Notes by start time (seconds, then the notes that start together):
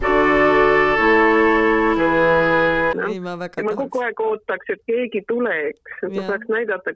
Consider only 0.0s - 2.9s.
0.00 D3 F#4 A4 D5
0.96 A3 E4 C#5
1.96 E3 G#4 B4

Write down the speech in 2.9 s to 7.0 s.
enam. mm,. ma, ja ma kogu aeg ootaks, et keegi tuleks, et ma saaks näidata,